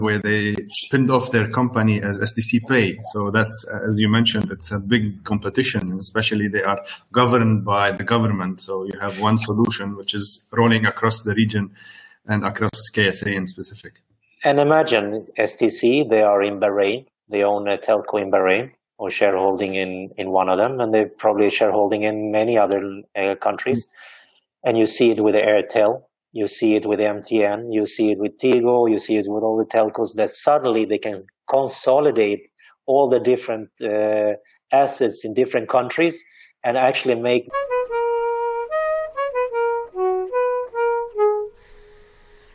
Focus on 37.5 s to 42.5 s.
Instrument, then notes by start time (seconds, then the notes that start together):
saxophone
37.50 C#5
37.67 B4
37.88 A#4
38.69 D#5
39.14 C#5
39.32 B4
39.49 A#4
39.92 F#4
40.29 B4
40.72 A#4
41.12 G#4